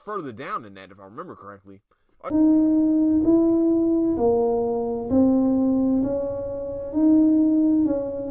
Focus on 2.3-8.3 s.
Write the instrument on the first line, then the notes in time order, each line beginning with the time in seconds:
tuba
2.30 D#4
3.24 E4
4.17 A#3
5.09 C4
6.02 C#4
6.93 D#4
7.85 C#4